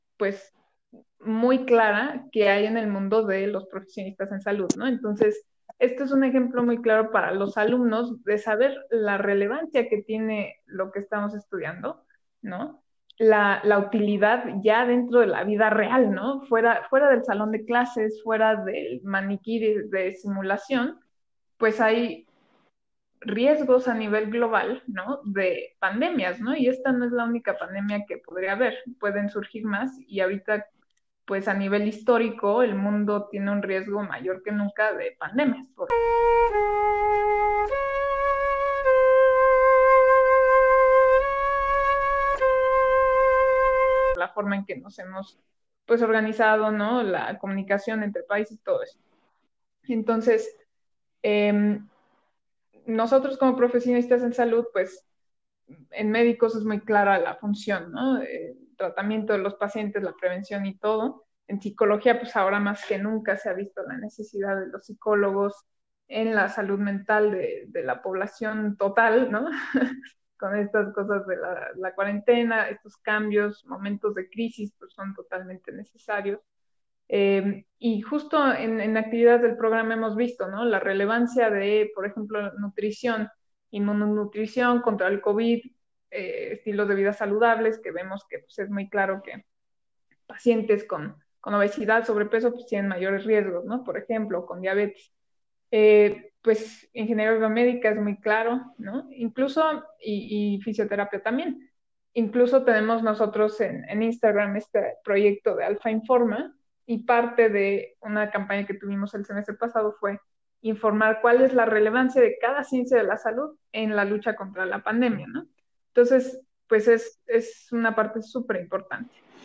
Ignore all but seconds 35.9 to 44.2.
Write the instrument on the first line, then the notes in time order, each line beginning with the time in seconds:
flute
35.90 A#4
36.50 G#4
37.70 C#5
38.84 C5
41.19 C#5
42.39 C5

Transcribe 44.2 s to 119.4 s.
la forma en que nos hemos pues organizado, ¿no? La comunicación entre países, todo eso. Entonces, em, nosotros como profesionistas en salud, pues en médicos es muy clara la función, ¿no? El tratamiento de los pacientes, la prevención y todo. En psicología, pues ahora más que nunca se ha visto la necesidad de los psicólogos, en la salud mental de, la población total, ¿no? Con estas cosas de la, cuarentena, estos cambios, momentos de crisis, pues son totalmente necesarios. Eh, y justo en, actividades del programa hemos visto, ¿no? La relevancia de, por ejemplo, nutrición, inmunonutrición contra el COVID, eh, estilos de vida saludables, que vemos que pues, es muy claro que pacientes con, con obesidad, sobrepeso, pues tienen mayores riesgos, ¿no? Por ejemplo, con diabetes. Eh, pues ingeniería biomédica es muy claro, ¿no? Incluso, y, fisioterapia también. Incluso tenemos nosotros en, en, Instagram este proyecto de Alfa Informa y parte de una campaña que tuvimos el semestre pasado fue informar cuál es la relevancia de cada ciencia de la salud en la lucha contra la pandemia, ¿no? Entonces, pues es, es una parte súper importante.